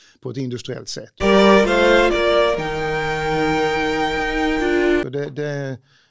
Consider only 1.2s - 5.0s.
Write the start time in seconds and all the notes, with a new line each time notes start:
1.20 G3 G4 A#4 D5
1.62 A3 F4 C5 F5
2.10 A#3 A#4 D5
2.57 D#3 D#4 G5
4.16 D#4
4.59 D4 F4